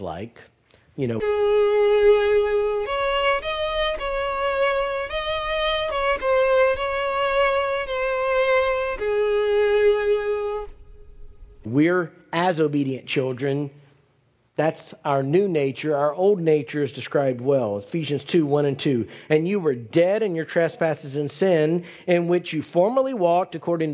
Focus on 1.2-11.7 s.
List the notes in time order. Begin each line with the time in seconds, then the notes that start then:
1.20 G#4
2.86 C#5
3.41 D#5
3.99 C#5
5.09 D#5
5.90 C#5
6.20 C5
6.76 C#5
7.86 C5
8.98 G#4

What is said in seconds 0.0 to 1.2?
like. You know,